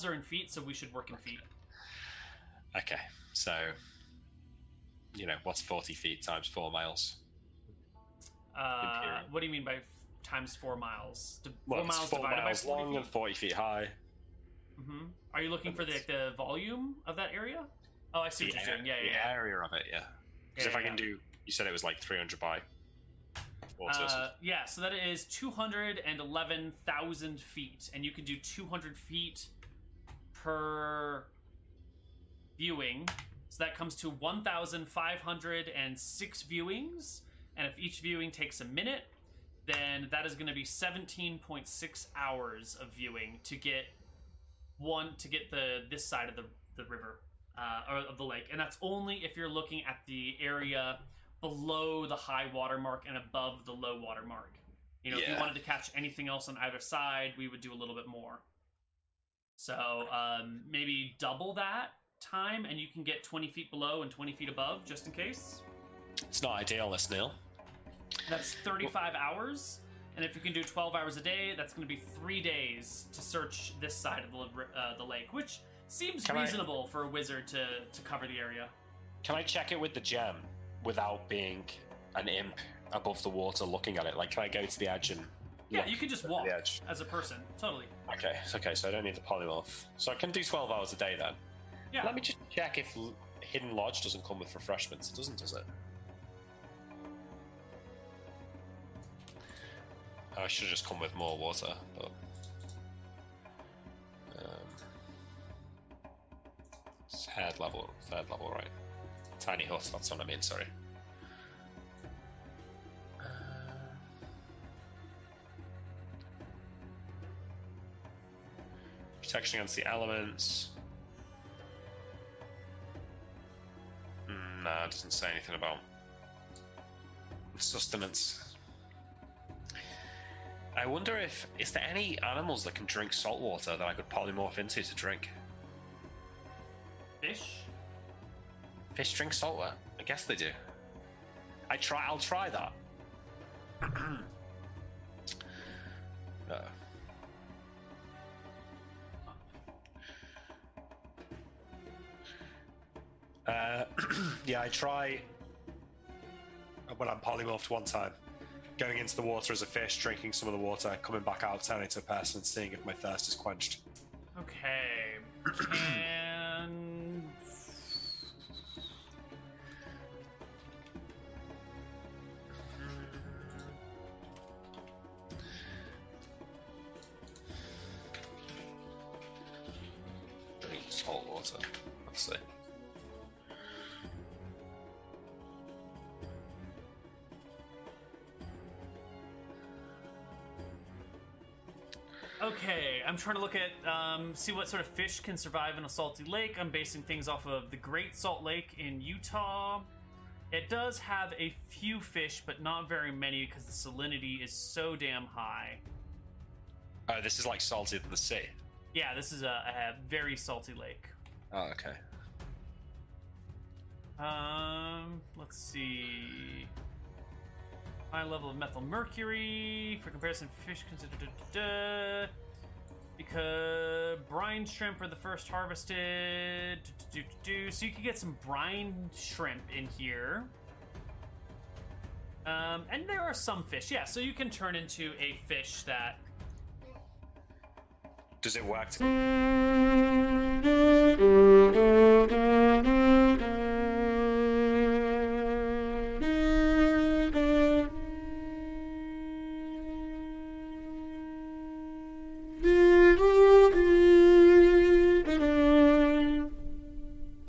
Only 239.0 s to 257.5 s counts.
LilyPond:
\new Staff \with { instrumentName = "viola" } { \time 4/4 \tempo 4 = 110 c'2. d'4 | g4 a4 ais4 c'4 | ais1~ | ais4~ ais16 dis'2 d'8.~ |
d'16 dis'2.~ dis'8.~ | dis'1~ | dis'4 f'4 g'4 f'4~ | f'4.~ f'16 dis'16 d'2 | }